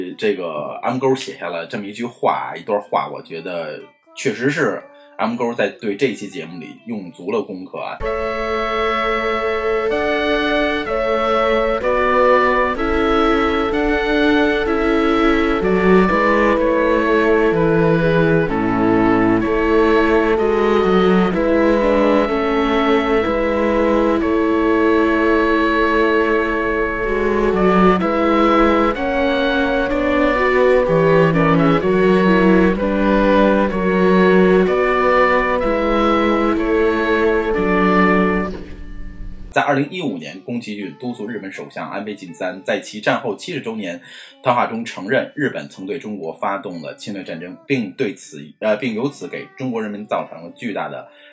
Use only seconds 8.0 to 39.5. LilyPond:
<<
  \new Staff \with { instrumentName = "oboe" } { \time 4/4 \tempo 4 = 63 e''2 fis''4 e''4 | d''4 e''4 fis''4 e''4 | d''4 cis''4 b'4 a'4 | cis''4 dis''4 e''2~ |
e''4 cis''2.~ | cis''8 d''8 e''4 fis''4 d''4 | cis''8 d''16 e''16 cis''4 b'4 cis''4 | d''4 e''4 cis''4 d''4 | }
  \new Staff \with { instrumentName = "horn" } { \time 4/4 cis''2 d''4 cis''4 | b'4 a'2.~ | a'8 b'4 a'4 gis'8 e'4 | a'2 b'4 a'4 |
b'4 a'2.~ | a'4 b'4 cis''4. b'8~ | b'8 ais'16 gis'16 ais'4 b'4 ais'4 | b'2 a'2 | }
  \new Staff \with { instrumentName = "viola" } { \time 4/4 a'1 | fis'4 e'4 d'4 e'4 | fis'8 e'2~ e'8 cis'4 | e'4 fis'4 e'8 d'8 cis'4 |
e'1 | fis'4 e'4 cis'4 d'8 fis'8 | g'8 cis'8 fis'8 e'8 d'4 fis'4~ | fis'4 e'2 d'4 | }
  \new Staff \with { instrumentName = "cello" } { \time 4/4 a2 d'4 a4 | b4 cis'4 d'4 cis'4 | fis8 gis8 a4 e4 a,4 | a4 gis8 fis8 gis4 a4 |
gis4 a2. | gis8 fis8 gis4 ais4 b4 | e4 fis4 g4 fis4 | b4 gis4 a4 fis4 | }
>>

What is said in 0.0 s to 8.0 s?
这个 M 勾写下了这么一句话，一段话，我觉得 确实是 M 勾在对这期节目里用足了功课啊。